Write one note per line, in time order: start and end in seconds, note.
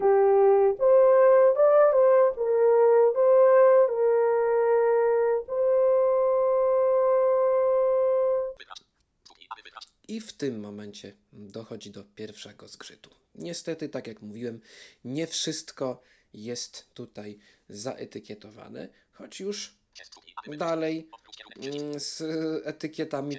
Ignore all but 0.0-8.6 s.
0.00 0.76 G4
0.79 1.55 C5
1.55 1.92 D5
1.92 2.31 C5
2.36 3.14 A#4
3.15 3.88 C5
3.88 5.44 A#4
5.48 8.57 C5